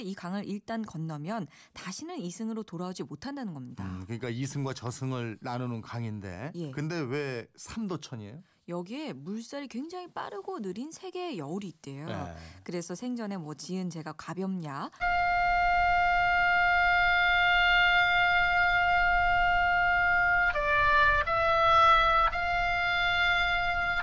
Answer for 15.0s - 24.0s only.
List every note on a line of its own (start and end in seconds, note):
15.00 20.54 F5
20.54 21.23 D5
21.26 22.30 E5
22.31 24.03 F5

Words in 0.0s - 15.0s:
이 강을 일단 건너면 다시는 이승으로 돌아오지 못한다는 겁니다. 음, 그러니까 이승과 저승을 나누는 강인데. 예. 근데 왜 삼도천이에요? 여기에 물살이 굉장히 빠르고 느린 세 개의 여울이 있대요. 네. 그래서 생전에 뭐 지은 죄가 가볍냐,